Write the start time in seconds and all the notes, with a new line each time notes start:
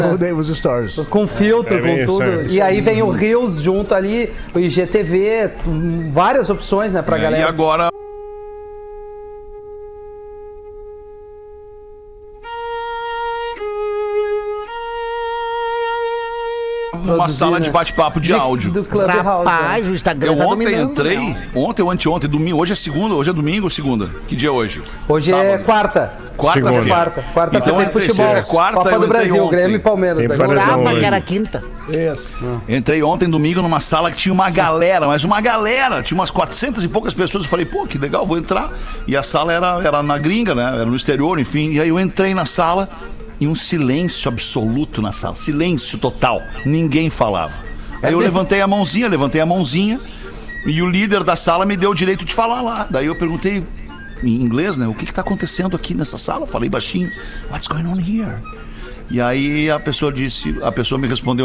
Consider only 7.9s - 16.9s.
7.90 G#4
12.43 A#4
13.58 G#4
14.67 A#4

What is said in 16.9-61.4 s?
uma produzir, sala né? de bate-papo de áudio. Do Clubhouse. Rapaz, né? o Instagram Eu tá ontem dominando. entrei, né? ontem ou anteontem, domingo, hoje é segunda, hoje é domingo ou segunda? Que dia é hoje? Hoje é Sábado. quarta. Quarta-feira. Quarta. Quarta Então tem entre futebol. seja quarta, Copa eu do Brasil, ontem. Grêmio e Palmeiras. Jurava hoje. que era quinta. Isso. Entrei ontem, domingo, numa sala que tinha uma galera, mas uma galera, tinha umas 400 e poucas pessoas. Eu falei, pô, que legal, vou entrar. E a sala era, era na gringa, né? Era no exterior, enfim. E aí eu entrei na sala e um silêncio absoluto na sala. Silêncio total. Ninguém falava. Aí eu levantei a mãozinha, levantei a mãozinha e o líder da sala me deu o direito de falar lá. Daí eu perguntei em inglês, né? O que que tá acontecendo aqui nessa sala? Eu falei baixinho. What's going on here? E aí a pessoa disse, a pessoa me respondeu,